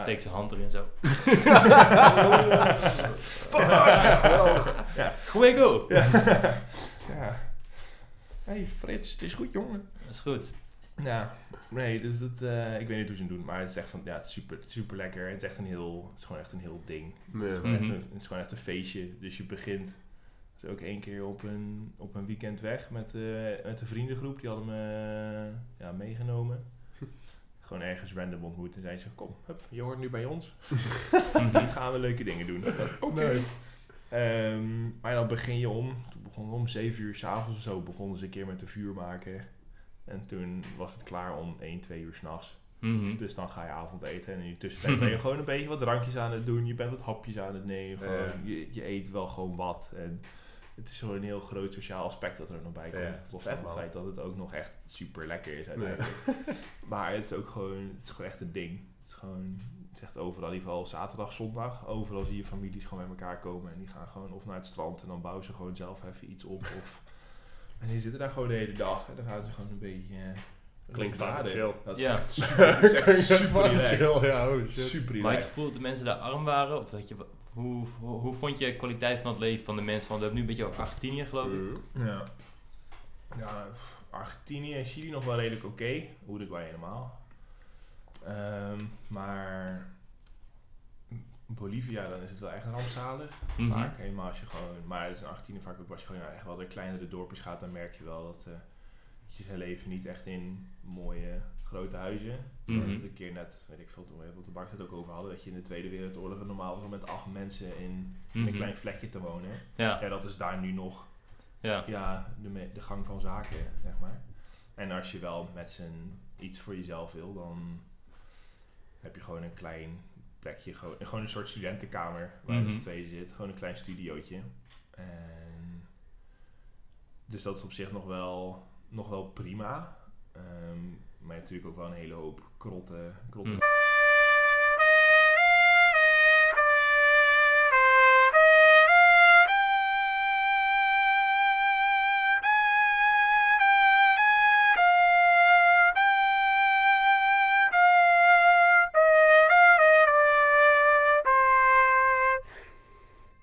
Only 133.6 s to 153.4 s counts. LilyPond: \new Staff \with { instrumentName = "trumpet" } { \time 4/4 \tempo 4 = 102 d''2 dis''4 f''4 | dis''4 d''2 c''4 | dis''4 f''4 g''2~ | g''2. gis''4~ |
gis''4 g''4 gis''4 f''4~ | f''4 g''2. | f''2 dis''4 f''8 dis''8 | d''2 c''2 | }